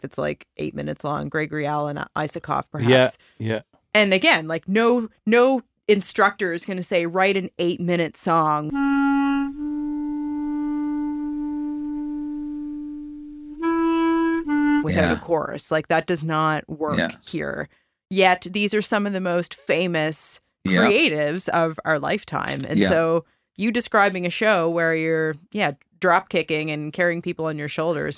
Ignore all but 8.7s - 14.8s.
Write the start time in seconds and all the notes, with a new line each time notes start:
8.70 C#4
9.50 D4
13.59 E4
14.44 D4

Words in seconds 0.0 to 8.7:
That's like eight minutes long. Gregory Alan Isakov, perhaps Yeah. Yeah. and again like no no instructor is going to say write an eight minute song